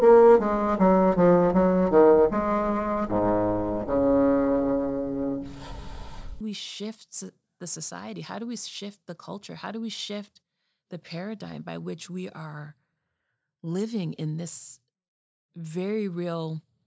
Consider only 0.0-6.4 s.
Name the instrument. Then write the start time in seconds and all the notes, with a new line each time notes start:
bassoon
0.00 A#3
0.39 G#3
0.78 F#3
1.15 F3
1.53 F#3
1.90 D#3
2.30 G#3
3.08 G#2
3.86 C#3